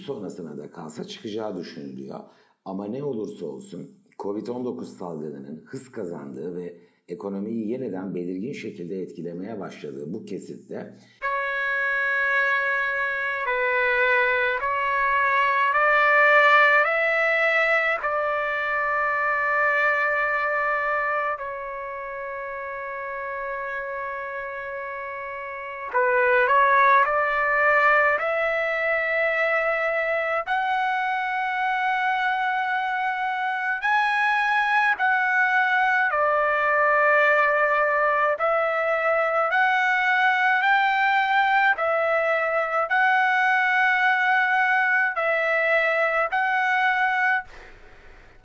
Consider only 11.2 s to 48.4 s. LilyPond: \new Staff \with { instrumentName = "trumpet" } { \time 4/4 \tempo 4 = 53 cis''2 b'4 cis''4 | d''4 e''4 d''2~ | d''4 cis''2.~ | cis''4 b'8 cis''8 d''4 e''4~ |
e''4 fis''2. | gis''4 fis''4 d''2 | e''4 fis''4 g''4 e''4 | fis''2 e''4 fis''4 | }